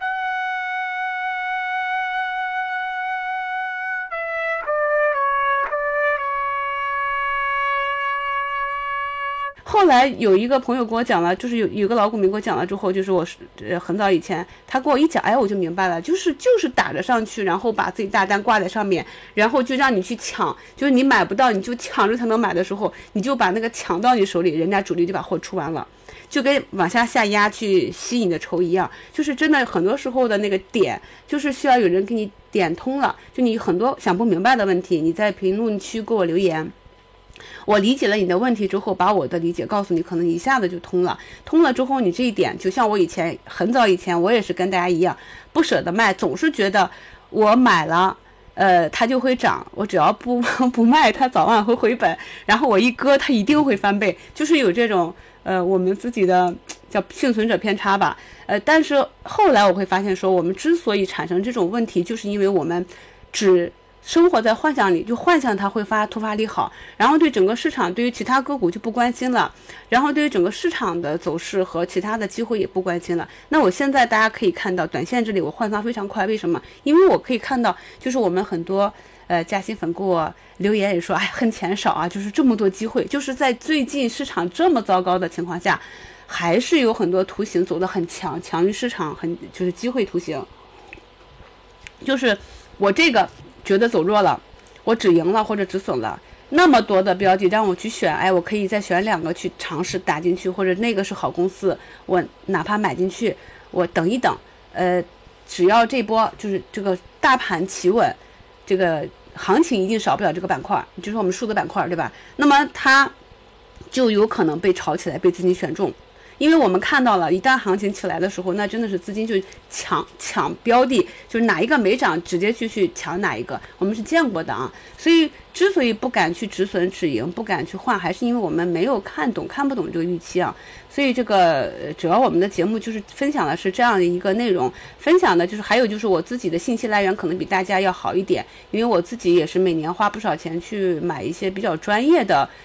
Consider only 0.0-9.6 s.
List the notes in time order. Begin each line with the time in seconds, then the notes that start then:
0.00 F#5
4.10 E5
4.66 D5
5.13 C#5
5.70 D5
6.17 C#5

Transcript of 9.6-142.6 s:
后来有一个朋友跟我讲了，就是有有个老股民给我讲了之后，就是我是呃很早以前他跟我一讲，哎，我就明白了，就是就是打着上去，然后把自己大单挂在上面，然后就让你去抢，就是你买不到你就抢着才能。买的时候，你就把那个抢到你手里，人家主力就把货出完了，就跟往下下压去吸你的筹一样，就是真的很多时候的那个点，就是需要有人给你点通了。就你很多想不明白的问题，你在评论区给我留言，我理解了你的问题之后，把我的理解告诉你，可能一下子就通了。通了之后，你这一点就像我以前很早以前，我也是跟大家一样，不舍得卖，总是觉得我买了。呃，它就会涨，我只要不不卖，它早晚会回本。然后我一割，它一定会翻倍，就是有这种呃，我们自己的叫幸存者偏差吧。呃，但是后来我会发现，说我们之所以产生这种问题，就是因为我们只。生活在幻想里，就幻想它会发突发利好，然后对整个市场，对于其他个股就不关心了，然后对于整个市场的走势和其他的机会也不关心了。那我现在大家可以看到，短线这里我换仓非常快，为什么？因为我可以看到，就是我们很多呃加薪粉给我留言也说，哎，恨钱少啊，就是这么多机会，就是在最近市场这么糟糕的情况下，还是有很多图形走得很强，强于市场，很就是机会图形，就是我这个。觉得走弱了，我止盈了或者止损了，那么多的标的让我去选，哎，我可以再选两个去尝试打进去，或者那个是好公司，我哪怕买进去，我等一等，呃，只要这波就是这个大盘企稳，这个行情一定少不了这个板块，就是我们数字板块，对吧？那么它就有可能被炒起来，被资金选中。因为我们看到了，一旦行情起来的时候，那真的是资金就抢抢标的，就是哪一个没涨，直接就去抢哪一个。我们是见过的啊，所以之所以不敢去止损止盈，不敢去换，还是因为我们没有看懂、看不懂这个预期啊。所以这个主要我们的节目就是分享的是这样的一个内容，分享的就是还有就是我自己的信息来源可能比大家要好一点，因为我自己也是每年花不少钱去买一些比较专业的。